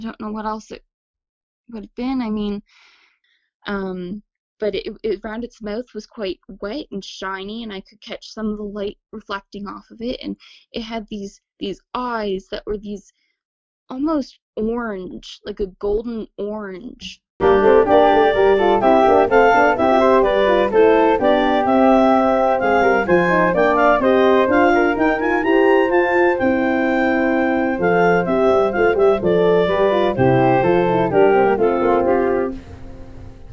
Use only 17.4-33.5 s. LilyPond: <<
  \new Staff \with { instrumentName = "clarinet" } { \time 4/4 \tempo 4 = 127 g'4 d''2 e''4 | f''4 e''4 d''4 c''4 | d''4 e''2 f''4 | gis''4 g''8 f''8 dis''4 f''4 |
g''8 gis''8 ais''4 a''4 g''4~ | g''2 f''4 e''4 | f''8 e''8 d''2 c''4~ | c''4 ais'4 a'4 g'4 | }
  \new Staff \with { instrumentName = "flute" } { \time 4/4 d'4 g'4 ais'8 a'8 g'4 | a'4 g'8 c''8 b'4 a'4 | g'2. gis'8 ais'8 | c''4 d''4 c''4. ais'8~ |
ais'4 c''2.~ | c''1~ | c''2 b'4 g'4 | a'4 g'4 f'2 | }
  \new Staff \with { instrumentName = "horn" } { \time 4/4 ais8 c'8 d'4 g'8 f'8 e'8 d'8 | c'8 d'8 e'16 f'16 g'4 f'8 e'4 | d'4 c'2. | f'8 dis'8 d'4 g'4 f'4 |
dis'8 f'8 g'4 f'4 e'4~ | e'2 a'4 g'4 | f'8 g'8 a'4 g'8 f'8 e'4 | f'8 e'8 d'8 c'16 ais16 c'2 | }
  \new Staff \with { instrumentName = "tuba" } { \time 4/4 g8 a8 ais8 a8 g4 c'8 ais8 | a8 b8 c'4 g4 a4 | b4 c'2 gis8 g8 | f4 ais4 c'4 d'4 |
dis'4 e'4 f'4 c'4~ | c'2 f4 c'8 g8 | a8 g8 f4 g4 c4 | f4 g4 a8 ais8 c'4 | }
>>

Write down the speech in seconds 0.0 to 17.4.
don't know what else it would have been. I mean, um, but it, it around its mouth was quite wet and shiny, and I could catch some of the light reflecting off of it. And it had these these eyes that were these almost orange, like a golden orange